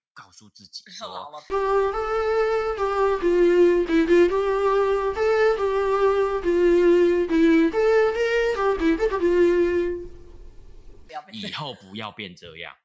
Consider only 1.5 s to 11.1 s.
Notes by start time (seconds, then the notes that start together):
1.50 G4
1.92 A4
2.77 G4
3.21 F4
3.88 E4
4.08 F4
4.29 G4
5.15 A4
5.56 G4
6.42 F4
7.29 E4
7.72 A4
8.15 A#4
8.55 G4
8.80 E4
8.99 A4
9.10 G4
9.19 F4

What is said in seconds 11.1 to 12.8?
以后不要变这样。